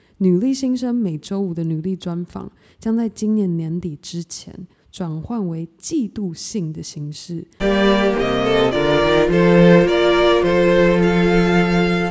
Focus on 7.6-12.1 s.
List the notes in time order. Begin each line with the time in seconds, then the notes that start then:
7.60 G3 A#3 G4 D5
8.19 C3 D#5
8.43 A4
8.71 D3 F4 A#4 D5
9.02 D#3
9.28 F3 A4 C5
9.84 A#3 A#4 D5
10.42 F3 A4 C5
11.02 F5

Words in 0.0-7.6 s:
女力新生每周五的女力专访将在今年年底之前。转换为季度性的形式，